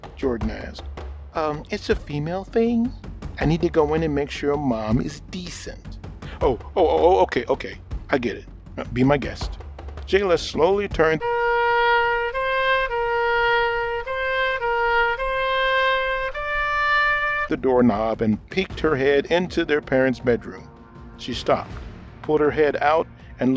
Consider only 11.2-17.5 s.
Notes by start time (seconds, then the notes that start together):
11.20 A#4
12.33 C5
12.89 A#4
14.06 C5
14.60 A#4
15.17 C5
16.33 D5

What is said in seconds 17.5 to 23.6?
the doorknob and peeked her head into their parents' bedroom. She stopped, pulled her head out, and